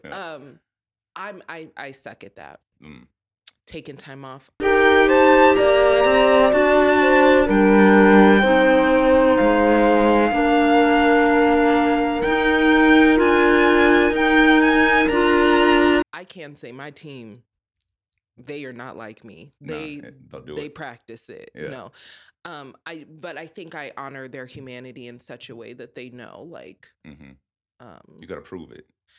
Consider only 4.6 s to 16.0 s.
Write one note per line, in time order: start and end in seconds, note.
4.60 5.55 D#4
4.60 6.51 G4
4.60 5.07 A#4
4.60 5.08 G5
5.07 5.55 C5
5.07 5.55 A5
5.55 6.04 A#3
5.55 7.00 D5
5.55 6.50 A#5
6.04 6.52 C4
6.51 7.48 D4
6.51 7.45 F#4
6.51 7.47 A5
7.00 7.46 C5
7.45 8.43 G3
7.45 8.40 D4
7.45 8.40 A#4
7.45 9.36 G5
8.40 9.38 C4
8.40 10.31 D#4
8.40 10.31 C5
9.36 10.31 G#3
9.36 12.21 F5
10.31 12.22 A#3
10.31 12.22 D4
10.31 16.02 A#4
12.21 13.20 D#4
12.21 13.16 D#4
12.21 13.17 G5
13.16 14.11 D4
13.16 14.11 F4
13.16 14.14 G#5
14.11 15.06 D#4
14.11 15.09 D#4
14.11 14.61 G5
14.61 15.08 G#5
15.08 16.02 D4
15.08 16.02 F4
15.08 16.02 A#5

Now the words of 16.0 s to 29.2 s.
I can say my team, they are not like me. They it- they'll do they it. practice it. Yeah. No. Um, I but I think I honor their humanity in such a way that they know, like, hmm um You got to prove it.